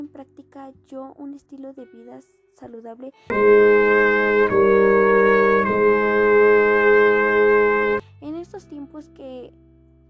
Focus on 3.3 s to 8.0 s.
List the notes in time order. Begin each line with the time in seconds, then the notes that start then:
3.30 G#3 D#4 G#4 C5
4.49 G3 A#4 C#5
5.64 G#3 G#4 C5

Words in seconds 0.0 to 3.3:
en práctica yo un estilo de vida saludable